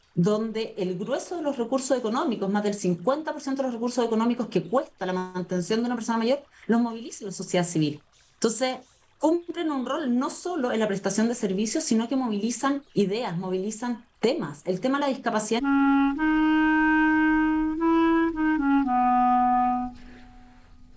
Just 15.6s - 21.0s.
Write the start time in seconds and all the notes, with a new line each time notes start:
15.60 C#4
16.15 D#4
17.77 E4
18.32 D#4
18.58 C#4
18.83 B3